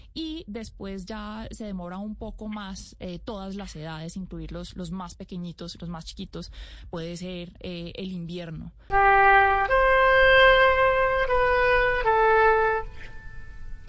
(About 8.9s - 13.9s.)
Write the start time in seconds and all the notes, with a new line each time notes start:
8.90 G4
9.69 C5
11.27 B4
12.04 A4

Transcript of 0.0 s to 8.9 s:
y después ya se demora un poco más eh, todas las edades, incluir los, los más pequeñitos, los más chiquitos, puede ser eh, el invierno.